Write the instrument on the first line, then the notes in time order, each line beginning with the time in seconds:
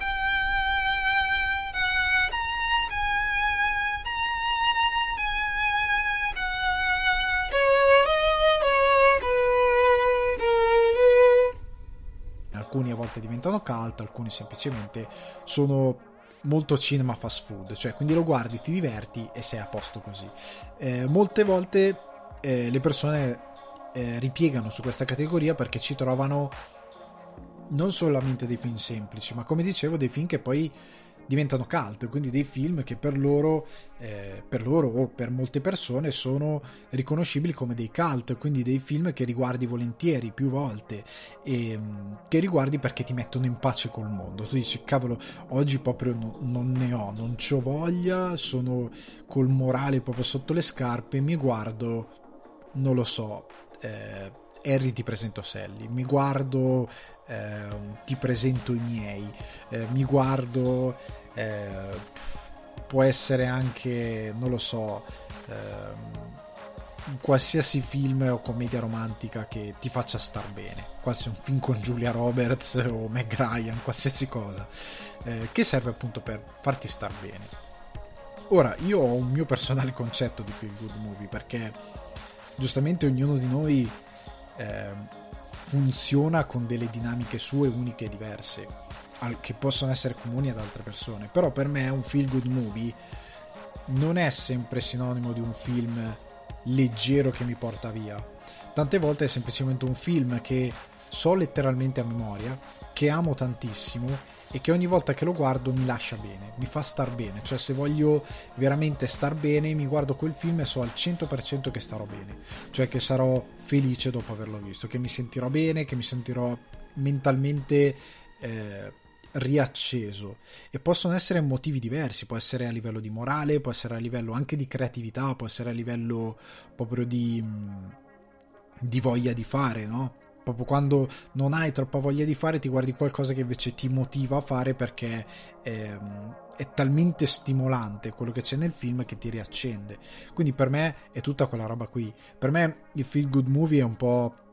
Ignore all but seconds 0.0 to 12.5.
violin
0.00 G5
1.73 F#5
2.31 A#5
2.90 G#5
4.04 A#5
5.17 G#5
6.35 F#5
7.52 C#5
8.06 D#5
8.62 C#5
9.21 B4
10.39 A#4
10.95 B4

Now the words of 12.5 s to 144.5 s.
Alcuni a volte diventano cult, alcuni semplicemente sono molto cinema fast food, cioè quindi lo guardi, ti diverti e sei a posto così. Eh, molte volte eh, le persone eh, ripiegano su questa categoria perché ci trovano non solamente dei film semplici, ma come dicevo dei film che poi diventano cult, quindi dei film che per loro, eh, per loro o per molte persone sono riconoscibili come dei cult, quindi dei film che riguardi volentieri più volte e mm, che riguardi perché ti mettono in pace col mondo. Tu dici, cavolo, oggi proprio no, non ne ho, non ho voglia, sono col morale proprio sotto le scarpe, mi guardo, non lo so, eh, Harry ti presento Sally, mi guardo, eh, ti presento i miei, eh, mi guardo, eh, può essere anche, non lo so, ehm, qualsiasi film o commedia romantica che ti faccia star bene, quasi un film con Julia Roberts o Meg Ryan, qualsiasi cosa, eh, che serve appunto per farti star bene. Ora, io ho un mio personale concetto di feel good movie perché giustamente ognuno di noi eh, funziona con delle dinamiche sue uniche e diverse, che possono essere comuni ad altre persone, però per me un feel good movie non è sempre sinonimo di un film leggero che mi porta via. Tante volte è semplicemente un film che so letteralmente a memoria, che amo tantissimo e che ogni volta che lo guardo mi lascia bene, mi fa star bene. Cioè se voglio veramente star bene mi guardo quel film e so al 100% che starò bene. Cioè che sarò felice dopo averlo visto, che mi sentirò bene, che mi sentirò mentalmente... Eh, riacceso e possono essere motivi diversi, può essere a livello di morale, può essere a livello anche di creatività, può essere a livello proprio di, mm, di voglia di fare, no? Proprio quando non hai troppa voglia di fare, ti guardi qualcosa che invece ti motiva a fare perché è, è talmente stimolante quello che c'è nel film che ti riaccende. Quindi per me è tutta quella roba qui. Per me il feel good movie è un po'.